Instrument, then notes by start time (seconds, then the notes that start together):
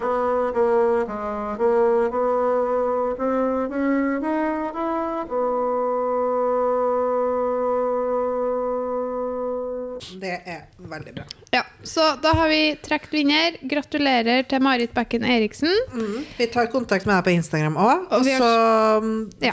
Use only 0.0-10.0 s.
bassoon
0.00 B3
0.53 A#3
1.07 G#3
1.58 A#3
2.10 B3
3.17 C4
3.69 C#4
4.21 D#4
4.73 E4
5.28 B3